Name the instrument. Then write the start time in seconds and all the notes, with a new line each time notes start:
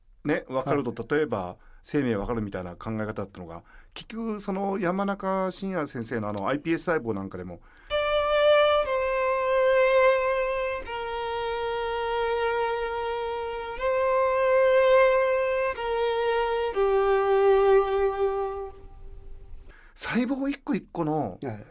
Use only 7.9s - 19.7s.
violin
7.90 D5
8.85 C5
10.86 A#4
13.78 C5
15.75 A#4
16.73 G4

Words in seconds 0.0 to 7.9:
ね分かると、例えば生命分かるみたいな考え方だったのが 結局その山中伸也先生のあの iPS 細胞なんかでも